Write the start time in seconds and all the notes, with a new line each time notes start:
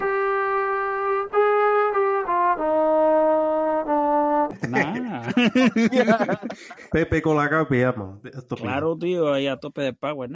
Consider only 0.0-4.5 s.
0.00 G4
1.33 G#4
1.92 G4
2.26 F4
2.57 D#4
3.85 D4